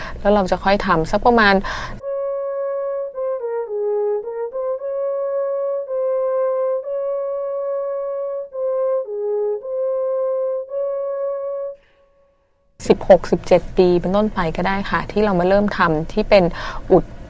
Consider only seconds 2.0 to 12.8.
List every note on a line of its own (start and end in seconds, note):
2.00 3.10 C#5
3.13 3.40 C5
3.40 3.67 A#4
3.67 4.22 G#4
4.23 4.51 A#4
4.51 4.78 C5
4.78 5.87 C#5
5.87 6.83 C5
6.83 8.48 C#5
8.51 9.05 C5
9.05 9.60 G#4
9.61 10.67 C5
10.67 11.78 C#5